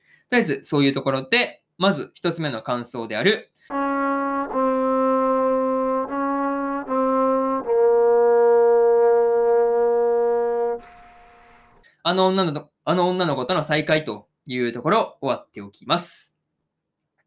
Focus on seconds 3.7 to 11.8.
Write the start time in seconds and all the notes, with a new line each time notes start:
3.70 C#4
4.52 C4
6.08 C#4
6.86 C4
7.64 A#3